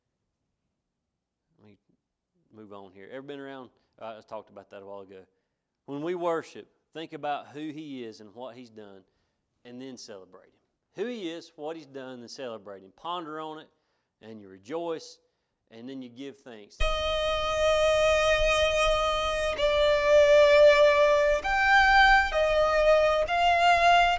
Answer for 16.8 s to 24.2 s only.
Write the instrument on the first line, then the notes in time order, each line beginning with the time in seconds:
violin
16.80 D#5
19.57 D5
21.43 G5
22.32 D#5
23.27 F5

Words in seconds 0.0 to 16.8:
Let me move on here. Ever been around? Uh, I talked about that a while ago. When we worship, think about who He is and what He's done, and then celebrate Him. Who He is, what He's done, then celebrate Him. Ponder on it, and you rejoice, and then you give thanks.